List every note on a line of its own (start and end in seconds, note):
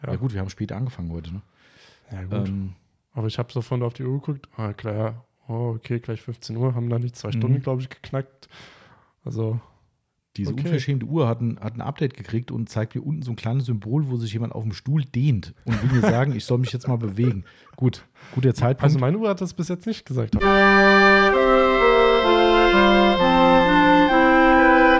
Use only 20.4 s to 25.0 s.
20.40 21.32 G3
20.40 22.23 G4
20.40 21.32 D5
20.40 21.35 G5
21.32 21.78 C4
21.32 24.55 C5
21.32 22.24 E5
21.79 22.22 A#3
22.22 22.68 A3
22.22 23.15 F4
22.22 23.17 F5
22.71 23.16 G3
23.16 24.08 F3
23.16 23.64 C4
23.16 24.08 A5
23.64 24.09 D4
24.08 24.99 C4
24.08 24.99 E4
24.08 24.99 G5
24.57 24.99 B4